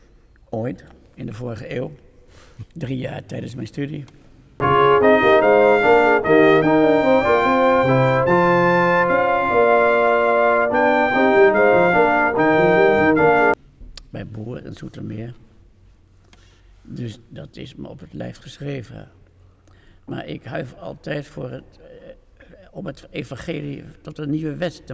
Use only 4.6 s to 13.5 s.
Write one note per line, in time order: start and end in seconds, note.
4.60 5.00 C#3
4.60 5.01 F4
4.60 5.20 G#4
4.60 5.01 C#5
5.00 5.21 C4
5.00 5.81 D#4
5.00 5.41 D#5
5.20 5.41 A#3
5.20 5.40 G4
5.40 5.82 G#3
5.40 5.81 C5
5.40 6.23 F5
5.81 6.24 A#3
5.81 6.21 D4
5.81 6.03 A#4
6.03 6.23 G#4
6.23 6.62 D#3
6.23 6.64 A#3
6.23 6.63 G4
6.23 6.62 D#5
6.62 6.82 D#4
6.62 7.24 D#4
6.62 7.03 A#4
6.62 8.25 G5
6.82 7.01 D4
7.01 7.22 C4
7.01 7.20 C5
7.20 7.44 A#3
7.20 7.85 F4
7.20 7.41 D5
7.43 7.83 C4
7.43 9.47 C5
7.83 8.24 C3
7.83 8.28 E4
8.25 9.08 F3
8.25 10.70 F4
8.25 9.07 A5
9.08 9.49 C#4
9.08 10.71 F5
9.49 10.70 A#3
9.49 11.12 D5
10.70 11.11 B3
10.70 11.10 D4
10.70 11.53 G5
11.13 11.34 C4
11.13 11.91 D#4
11.13 11.54 G4
11.35 11.52 G3
11.52 11.72 G#3
11.52 11.94 C5
11.52 12.35 F5
11.74 11.94 F3
11.91 12.36 A#3
11.91 12.32 D4
11.91 13.37 A#4
12.36 12.57 D#3
12.36 13.16 D#4
12.36 13.15 G5
12.57 12.75 F3
12.75 12.96 G3
12.97 13.18 D#3
13.15 13.54 A#3
13.15 13.54 D4
13.15 13.54 F5
13.37 13.54 G#4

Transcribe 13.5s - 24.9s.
Bij Boer in Zoetermeer. Dus dat is me op het lijf geschreven. Maar ik huiver altijd voor het, eh, om het evangelie tot een nieuwe wet te